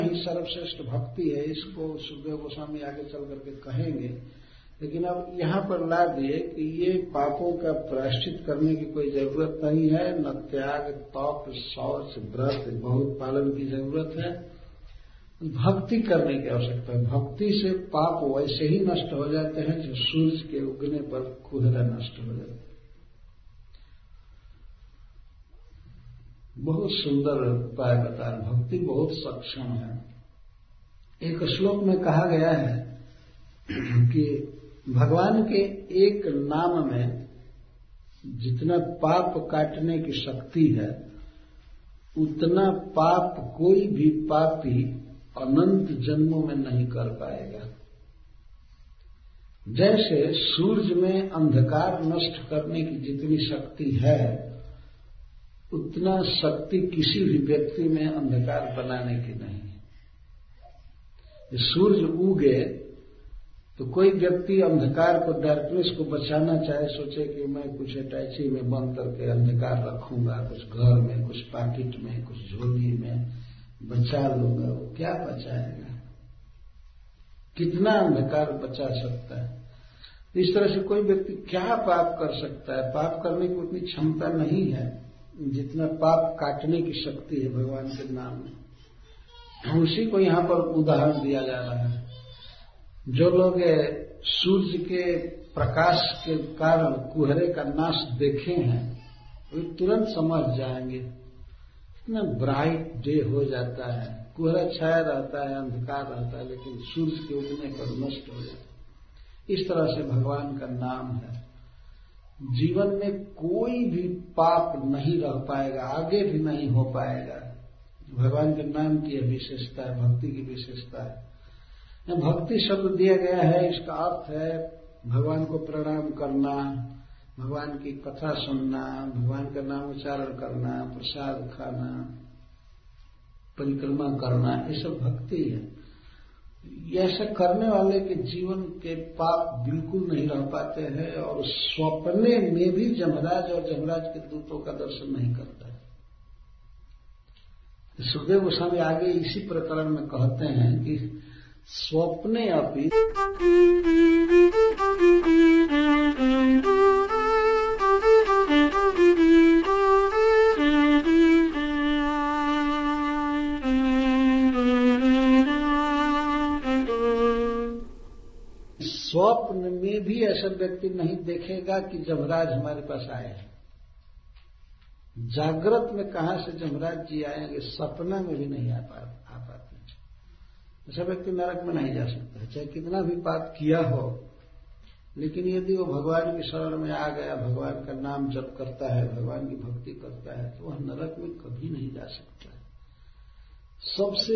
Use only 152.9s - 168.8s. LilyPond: \new Staff \with { instrumentName = "viola" } { \time 4/4 \tempo 4 = 129 a'8 g'8 f'4 e'4 f'8 a'8 | g'8 f'8 e'4 d'4 c'4 | g'4 a'4. g'8 a'8 g'8 | d'8 g'8 f'8 e'4 g'4 a'8~ |
a'8 d'4 e'4 d'4.~ | d'2. c'4~ | c'4 b4 c'4 d'4~ | d'4. c'8 ais2 | }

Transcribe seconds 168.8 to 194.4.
स्वप्न में भी ऐसा व्यक्ति नहीं देखेगा कि जमराज हमारे पास आए हैं। जागृत में कहा से जमराज जी आएँगे सपना में भी नहीं आ पाते ऐसा व्यक्ति नरक में नहीं जा सकता है। चाहे कितना भी पाप किया हो, लेकिन यदि वो भगवान की शरण में आ गया, भगवान का नाम जप करता है, भगवान की भक्ति करता है तो वह नरक में कभी नहीं जा सकता। सबसे